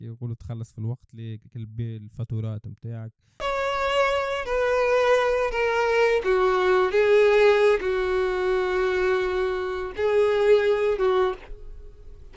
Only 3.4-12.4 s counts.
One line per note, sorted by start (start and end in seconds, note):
3.40 4.45 C#5
4.45 5.51 B4
5.51 6.21 A#4
6.24 6.91 F#4
6.91 7.79 G#4
7.80 9.92 F#4
9.96 10.98 G#4
10.98 11.33 F#4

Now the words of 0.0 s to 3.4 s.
يقولوا تخلص في الوقت الفاتورات نتاعك